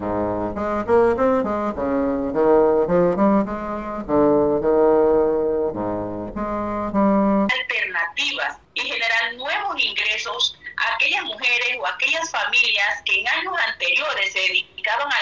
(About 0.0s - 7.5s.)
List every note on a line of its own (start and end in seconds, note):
0.00 0.55 G#2
0.55 0.84 G#3
0.87 1.15 A#3
1.17 1.43 C4
1.43 1.72 G#3
1.75 2.33 C#3
2.33 2.87 D#3
2.87 3.16 F3
3.16 3.45 G3
3.45 4.03 G#3
4.07 4.60 D3
4.60 5.73 D#3
5.73 6.30 G#2
6.35 6.92 G#3
6.92 7.49 G3